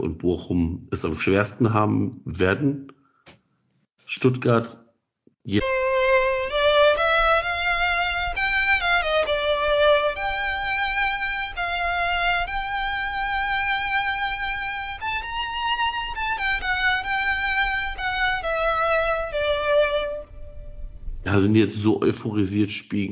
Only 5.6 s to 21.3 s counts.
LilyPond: \new Staff \with { instrumentName = "violin" } { \time 4/4 \tempo 4 = 131 c''2 d''4 e''4 | f''2 g''4 f''8 dis''8 | d''2 g''2~ | g''4 f''2 g''4~ |
g''1~ | g''8 a''8 ais''2 a''8 g''8 | fis''4 g''2 fis''4 | e''2 d''2 | }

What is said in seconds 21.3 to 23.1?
sind jetzt so euphorisiert, spielen